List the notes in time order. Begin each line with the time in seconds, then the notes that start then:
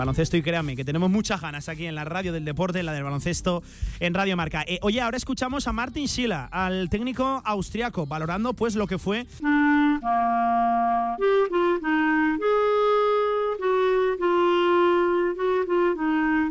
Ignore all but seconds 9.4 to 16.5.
9.40 D4
10.02 A#3
11.18 G4
11.49 F4
11.80 D#4
12.38 G#4
13.58 F#4
14.18 F4
15.35 F#4
15.66 F4
15.95 D#4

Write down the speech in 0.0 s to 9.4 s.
baloncesto. Y créanme que tenemos muchas ganas aquí en la radio del deporte, en la del baloncesto, en Radio Marca. Eh, oye, ahora escuchamos a Martin Schiller, al técnico austriaco, valorando pues lo que fue